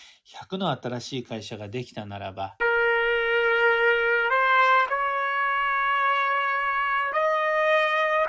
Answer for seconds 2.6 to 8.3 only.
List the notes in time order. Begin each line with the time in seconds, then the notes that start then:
2.60 A#4
4.30 C5
4.89 C#5
7.12 D#5